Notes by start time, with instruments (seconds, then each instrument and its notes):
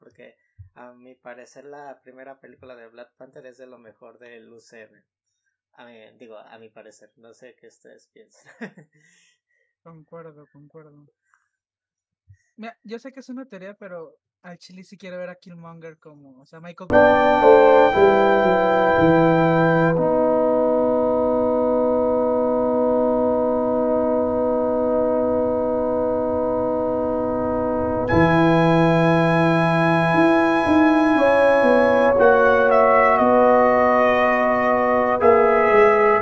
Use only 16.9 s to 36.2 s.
16.90 tuba B3, trombone D4, horn D5, trumpet G5
17.41 tuba A3, horn C5
17.91 tuba G3, trombone E4, horn B4
18.43 tuba F#3
18.97 tuba E3
19.96 tuba B3, trombone D#4, trumpet F#5
28.07 tuba E3, trombone E4, trumpet G#5
30.13 tuba E4
30.65 tuba D#4
31.15 tuba C#4, horn C#5
31.62 tuba B3
32.17 tuba A#3, trombone F#4, trumpet F#5
32.70 trumpet E5
33.17 tuba B3, horn B4, trumpet D#5
35.19 tuba A#3, trombone G#4, trumpet E5
35.70 tuba G#3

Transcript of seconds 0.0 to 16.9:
porque a mi parecer la primera película de Black Panther es de lo mejor del UCM. A mí, digo, a mi parecer, no sé qué ustedes piensan. Concuerdo, concuerdo. Mira, yo sé que es una teoría, pero al chile sí quiero ver a Killmonger como, o sea, Michael